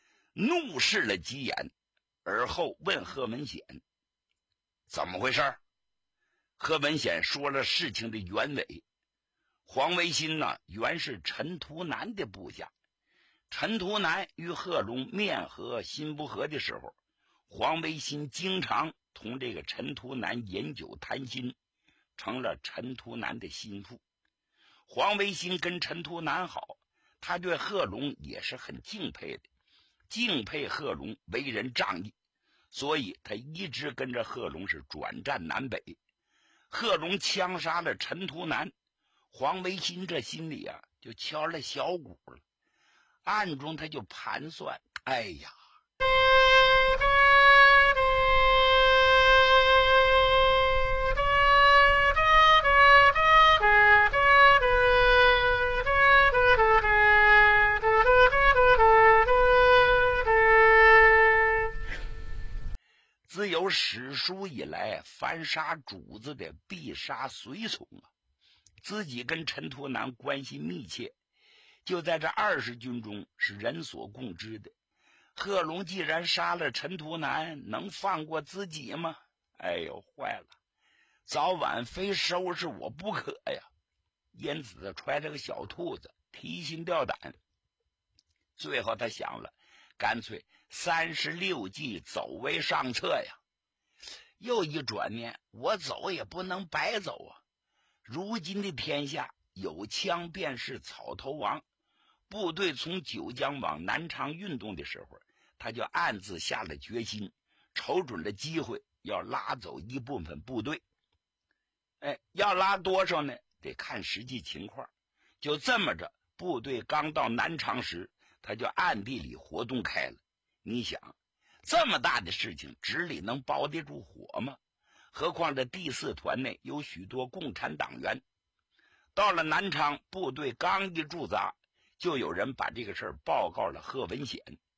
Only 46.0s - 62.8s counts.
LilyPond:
\new Staff \with { instrumentName = "oboe" } { \time 4/4 \tempo 4 = 122 c''2 cis''2 | c''1~ | c''2~ c''8 cis''4.~ | cis''8 dis''4 cis''4 dis''4 gis'8~ |
gis'8 cis''4 b'2~ b'8 | cis''4 b'8 a'8 gis'2 | a'8 b'8 cis''8 b'8 a'4 b'4~ | b'4 a'2. | }